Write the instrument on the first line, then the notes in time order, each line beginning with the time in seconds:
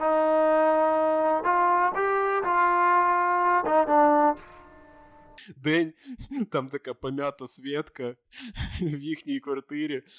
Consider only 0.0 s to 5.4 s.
trombone
0.00 D#4
1.43 F4
1.95 G4
2.43 F4
3.66 D#4
3.87 D4